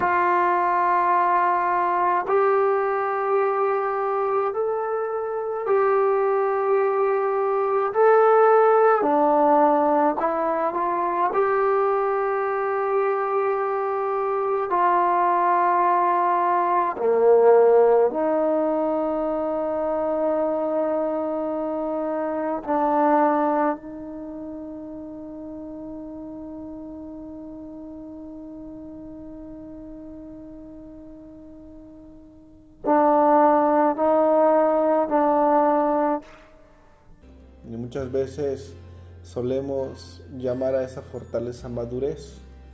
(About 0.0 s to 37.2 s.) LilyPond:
\new Staff \with { instrumentName = "trombone" } { \time 4/4 \tempo 4 = 53 f'2 g'2 | a'4 g'2 a'4 | d'4 e'8 f'8 g'2~ | g'4 f'2 ais4 |
dis'1 | d'4 dis'2.~ | dis'1~ | dis'4 d'4 dis'4 d'4 | }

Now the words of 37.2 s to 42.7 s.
Y muchas veces solemos llamar a esa fortaleza madurez